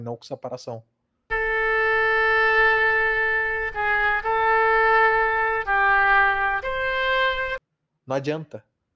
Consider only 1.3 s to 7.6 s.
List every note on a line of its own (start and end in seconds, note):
1.30 3.71 A4
3.74 4.23 G#4
4.23 5.65 A4
5.65 6.62 G4
6.62 7.58 C5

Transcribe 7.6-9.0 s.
Não adianta.